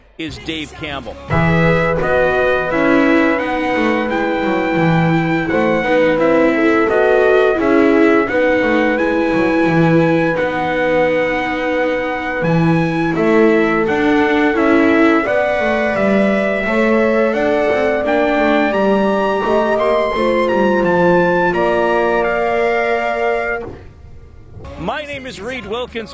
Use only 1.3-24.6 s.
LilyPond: <<
  \new Staff \with { instrumentName = "trumpet" } { \time 4/4 \tempo 4 = 86 e''4 dis''4 e''4 fis''4 | g''2 fis''4 e''4 | dis''4 e''4 fis''4 gis''4~ | gis''4 fis''2. |
gis''4 e''4 fis''4 e''4 | fis''4 e''2 fis''4 | g''4 ais''4. c'''4 ais''8 | a''4 ais''4 f''2 | }
  \new Staff \with { instrumentName = "horn" } { \time 4/4 b'1~ | b'2 c''8 b'4 a'8~ | a'4 gis'4 b'2~ | b'1~ |
b'4 a'2. | d''2 cis''4 d''4~ | d''2 dis''4 c''4~ | c''4 d''2. | }
  \new Staff \with { instrumentName = "viola" } { \time 4/4 gis'4 fis'4 e'4 dis'4 | e'2~ e'8 dis'8 e'4 | fis'4 e'4 dis'4 e'4~ | e'4 dis'2. |
e'2 d'4 e'4 | b'2 a'2 | d'4 g'2 f'4~ | f'2 ais'2 | }
  \new Staff \with { instrumentName = "double bass" } { \time 4/4 e4 b4 cis'4 b8 a8 | gis8 fis8 e4 a8 b8 c'4 | b4 cis'4 b8 a8 gis8 fis8 | e4 b2. |
e4 a4 d'4 cis'4 | b8 a8 g4 a4 d'8 c'8 | ais8 a8 g4 a8 ais8 a8 g8 | f4 ais2. | }
>>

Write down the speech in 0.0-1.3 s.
is Dave Campbell.